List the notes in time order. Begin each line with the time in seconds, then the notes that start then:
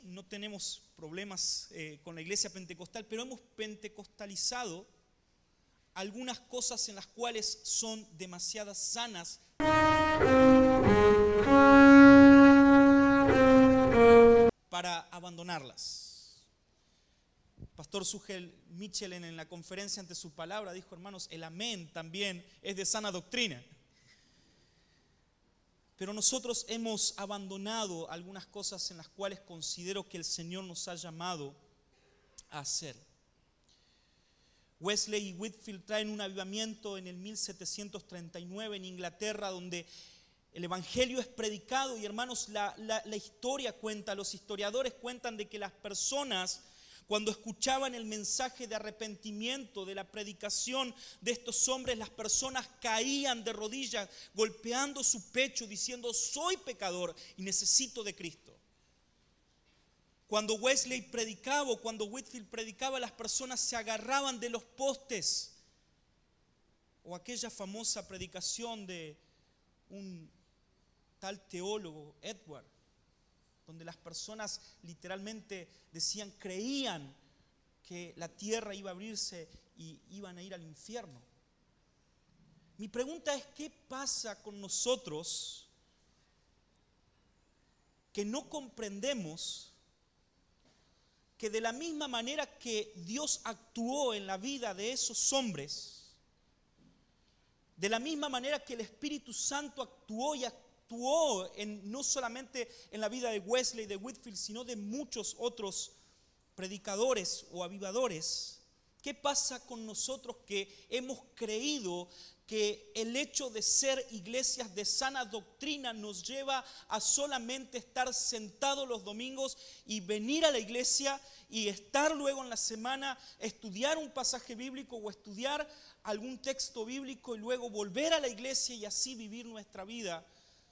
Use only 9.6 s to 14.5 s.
9.60 D#4
10.23 C4
10.85 G#3
11.45 C#4
13.31 C4
13.92 A#3